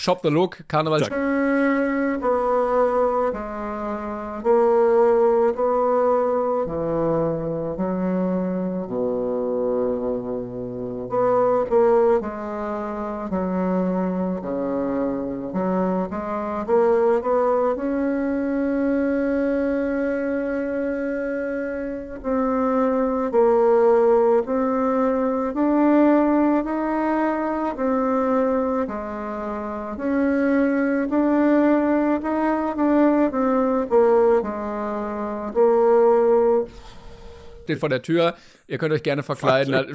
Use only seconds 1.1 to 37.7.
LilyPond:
\new Staff \with { instrumentName = "bassoon" } { \time 4/4 \tempo 4 = 54 cis'4 b4 gis4 ais4 | b4 e4 fis4 b,4~ | b,4 b8 ais8 gis4 fis4 | cis4 fis8 gis8 ais8 b8 cis'4~ |
cis'2. c'4 | ais4 c'4 d'4 dis'4 | c'4 gis4 cis'4 d'4 | dis'8 d'8 c'8 ais8 gis4 ais4 | }